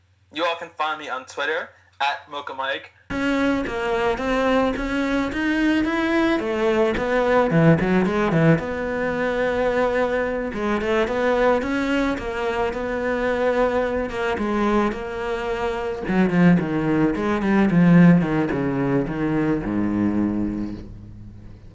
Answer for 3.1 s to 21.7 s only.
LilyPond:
\new Staff \with { instrumentName = "cello" } { \time 4/4 \tempo 4 = 109 cis'4 ais4 c'4 cis'4 | dis'4 e'4 a4 b4 | e8 fis8 gis8 e8 b2~ | b4. gis8 a8 b4 cis'8~ |
cis'8 ais4 b2~ b8 | ais8 gis4 ais2 fis8 | f8 dis4 gis8 g8 f4 dis8 | cis4 dis4 gis,2 | }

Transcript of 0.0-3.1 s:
You all can find me on Twitter at Mocha Mike